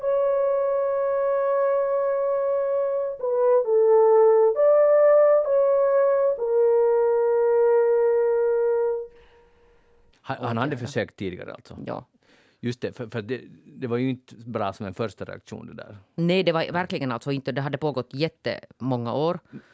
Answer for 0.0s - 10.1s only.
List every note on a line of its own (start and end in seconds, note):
0.00 3.18 C#5
3.19 3.64 B4
3.64 4.55 A4
4.55 5.45 D5
5.45 6.36 C#5
6.38 9.11 A#4